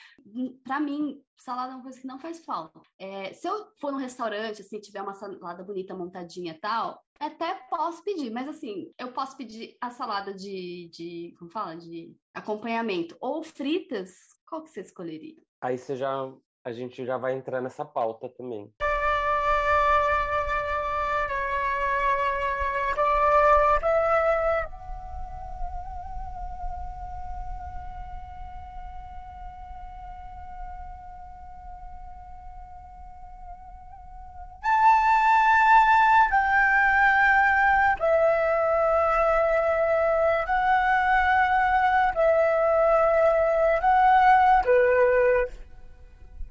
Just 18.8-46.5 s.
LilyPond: \new Staff \with { instrumentName = "flute" } { \time 4/4 \tempo 4 = 72 d''2. cis''4~ | cis''4 d''4 e''4 fis''4~ | fis''1~ | fis''1~ |
fis''2. a''4~ | a''4 g''2 e''4~ | e''2 fis''2 | e''2 fis''4 b'4 | }